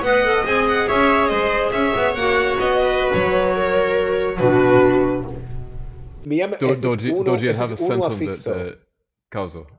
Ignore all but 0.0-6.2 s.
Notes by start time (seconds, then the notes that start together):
0.00 B3 B4 D#5 F#5
0.24 A4
0.44 C4 G#4 G#5
0.68 F#5
0.87 C#4 C#5 E5
1.27 G#3 C5 D#5
1.71 C#4 C#5 E5
1.96 B3
2.14 A#3 F#4 F#5
2.59 B3 D#5
2.80 B4
3.12 F#3 C#5
3.55 A#4
4.37 B2 D4 F#4 B4